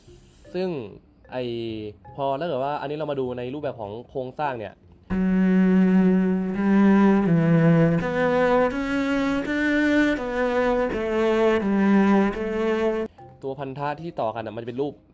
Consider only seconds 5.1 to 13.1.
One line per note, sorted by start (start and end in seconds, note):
5.10 6.54 F#3
6.55 7.26 G3
7.26 7.98 E3
8.01 8.71 B3
8.71 9.43 C#4
9.45 10.17 D4
10.17 10.89 B3
10.93 11.61 A3
11.61 12.33 G3
12.34 13.06 A3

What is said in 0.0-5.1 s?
ซึ่งไอพอถ้าเกิดว่าอันนี้เรามาดูในรูปแบบของโครงสร้างเนี่ย